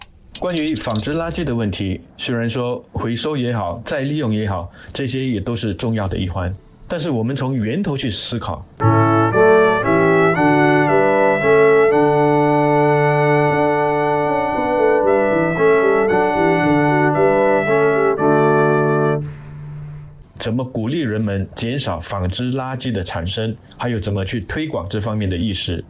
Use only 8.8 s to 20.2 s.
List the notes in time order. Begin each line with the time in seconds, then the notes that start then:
8.80 A2 C#4 E4 A4
9.31 F#3 A3 A4 D5
9.81 E3 C#4 G4 E5
10.35 D3 D4 F#4 F#5
10.87 G3 B4 E5
11.40 A3 C#4 A4
11.90 D3 D4 F#5
13.50 D4
14.26 C#4
14.54 B3 B4
14.77 A3
15.03 G3 E5
15.31 E3
15.56 A3 C#4 A4
15.81 G3
16.08 F#3 D4 F#5
16.33 E3 G4
16.62 D3 A4
16.88 F#4
17.13 G3 B4 E5
17.66 A3 C#4 A4
17.93 G4
18.17 D3 A3 F#4 D5